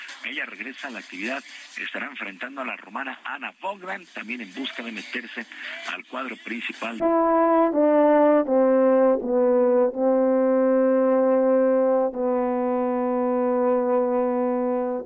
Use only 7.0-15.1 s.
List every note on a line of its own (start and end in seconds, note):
7.00 7.73 E4
7.73 8.46 D4
8.46 9.19 C4
9.22 9.93 B3
9.93 12.12 C4
12.12 15.05 B3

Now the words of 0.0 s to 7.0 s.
Ella regresa a la actividad, estará enfrentando a la romana Ana Bogdan, también en busca de meterse al cuadro principal